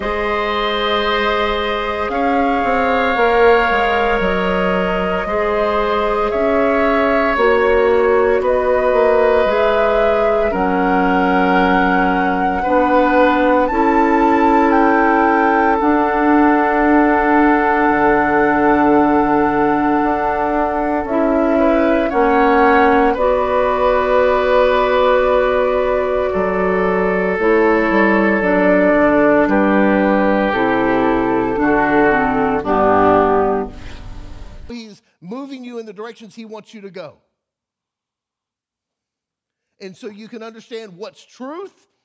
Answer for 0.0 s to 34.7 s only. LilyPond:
<<
  \new Staff \with { instrumentName = "flute" } { \time 4/4 \tempo 4 = 57 dis''2 f''2 | dis''2 e''4 cis''4 | dis''4 e''4 fis''2~ | fis''4 a''4 g''4 fis''4~ |
fis''1 | e''4 fis''4 d''2~ | d''2 cis''4 d''4 | b'4 a'2 g'4 | }
  \new Staff \with { instrumentName = "oboe" } { \time 4/4 c''2 cis''2~ | cis''4 c''4 cis''2 | b'2 ais'2 | b'4 a'2.~ |
a'1~ | a'8 b'8 cis''4 b'2~ | b'4 a'2. | g'2 fis'4 d'4 | }
  \new Staff \with { instrumentName = "clarinet" } { \time 4/4 gis'2. ais'4~ | ais'4 gis'2 fis'4~ | fis'4 gis'4 cis'2 | d'4 e'2 d'4~ |
d'1 | e'4 cis'4 fis'2~ | fis'2 e'4 d'4~ | d'4 e'4 d'8 c'8 b4 | }
  \new Staff \with { instrumentName = "bassoon" } { \time 4/4 gis2 cis'8 c'8 ais8 gis8 | fis4 gis4 cis'4 ais4 | b8 ais8 gis4 fis2 | b4 cis'2 d'4~ |
d'4 d2 d'4 | cis'4 ais4 b2~ | b4 fis4 a8 g8 fis8 d8 | g4 c4 d4 g,4 | }
>>